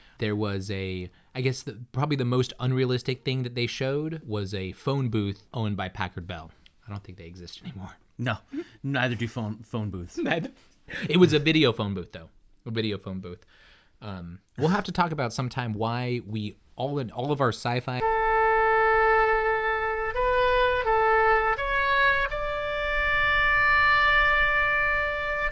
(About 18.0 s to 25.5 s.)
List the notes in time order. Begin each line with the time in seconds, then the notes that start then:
18.00 A4
20.14 B4
20.84 A4
21.57 C#5
22.30 D5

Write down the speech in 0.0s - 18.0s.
There was a I guess the, probably the most unrealistic thing that they showed was a phone booth owned by Packard Bell. I don't think they exist anymore. No, neither do phone phone booths. it was a video phone booth though a video phone booth um, we'll have to talk about sometime why we all in all of our sci-fi